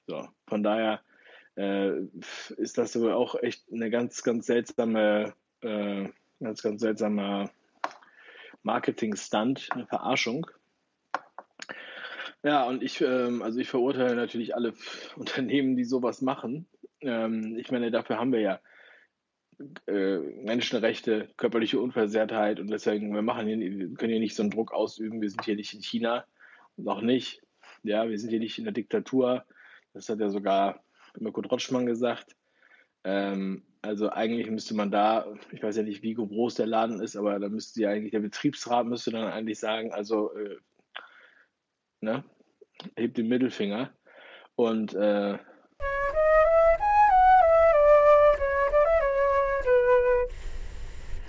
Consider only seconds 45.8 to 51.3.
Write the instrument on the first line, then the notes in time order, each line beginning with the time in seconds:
flute
45.80 C#5
46.13 D#5
46.44 E5
46.80 G#5
47.09 F#5
47.41 E5
47.72 D5
48.38 C#5
48.71 D5
48.84 E5
49.00 C#5
49.64 B4